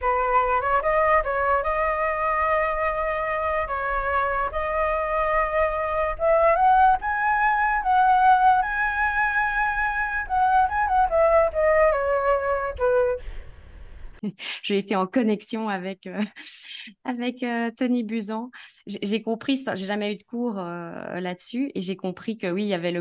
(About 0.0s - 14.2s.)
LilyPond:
\new Staff \with { instrumentName = "flute" } { \time 4/4 \tempo 4 = 146 b'4. cis''8 dis''4 cis''4 | dis''1~ | dis''4 cis''2 dis''4~ | dis''2. e''4 |
fis''4 gis''2 fis''4~ | fis''4 gis''2.~ | gis''4 fis''4 gis''8 fis''8 e''4 | dis''4 cis''2 b'4 | }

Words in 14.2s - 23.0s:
J'ai été en connexion avec euh, avec euh, Tony Buzan. J'ai compris. J'ai jamais eu de cours là-dessus et j'ai compris que oui, il y avait le